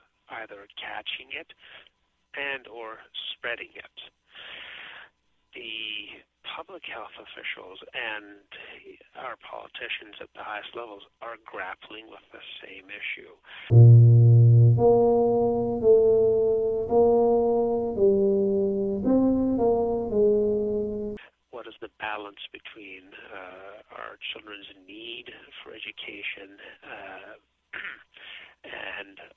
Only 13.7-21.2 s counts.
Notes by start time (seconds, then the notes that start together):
13.70 A#2
14.77 A#3
15.81 A3
16.88 A#3
17.95 G3
19.04 C4
19.58 A#3
20.09 G#3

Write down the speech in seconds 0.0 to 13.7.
either catching it and or spreading it. The public health officials and our politicians at the highest levels are grappling with the same issue.